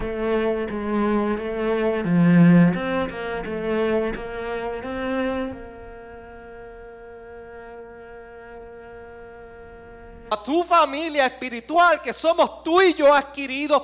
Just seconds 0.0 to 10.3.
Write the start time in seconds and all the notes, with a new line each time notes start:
0.00 A3
0.70 G#3
1.38 A3
2.04 F3
2.74 C4
3.09 A#3
3.45 A3
4.14 A#3
4.83 C4
5.52 A#3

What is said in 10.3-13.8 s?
a tu familia espiritual que somos tú y yo adquiridos